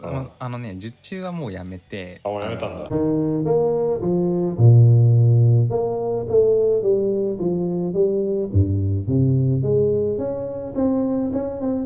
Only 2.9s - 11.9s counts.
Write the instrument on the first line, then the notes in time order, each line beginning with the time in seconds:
tuba
2.90 D#3
3.45 A#3
4.01 F3
4.57 A#2
5.70 A#3
6.28 A3
6.82 G3
7.39 F3
7.93 G3
8.53 G2
9.07 C3
9.62 G#3
10.17 C#4
10.75 C4
11.32 C#4
11.60 C4